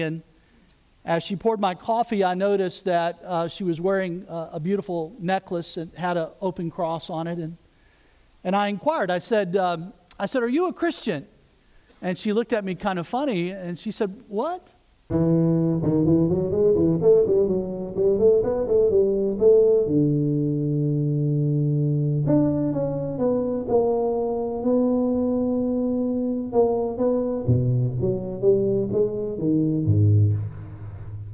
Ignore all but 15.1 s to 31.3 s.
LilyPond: \new Staff \with { instrumentName = "tuba" } { \time 4/4 \tempo 4 = 126 e4. dis8 e8 fis8 gis8 e8 | a8 g8 fis4 g8 a8 b8 a8 | g4 a4 d2~ | d2. d'4 |
cis'4 b4 ais2 | b1 | ais4 b4 b,4 fis4 | g4 gis4 dis4 gis,4 | }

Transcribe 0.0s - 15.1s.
And as she poured my coffee, I noticed that uh, she was wearing a, a beautiful necklace and had an open cross on it. And and I inquired, I said, um, I said, Are you a Christian? And she looked at me kind of funny and she said, What?